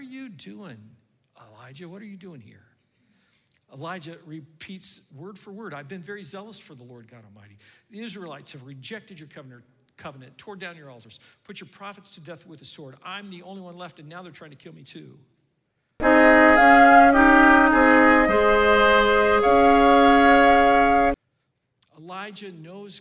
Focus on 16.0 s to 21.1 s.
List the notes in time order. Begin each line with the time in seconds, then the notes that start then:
16.00 C4 D#4 G#4 D#5
16.56 C#4 F5
17.12 D#4 G4 D#5
17.71 C4 G#4
18.27 G#3 G#4 C5
19.42 C#4 C#5 F5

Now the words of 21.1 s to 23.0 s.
Elijah knows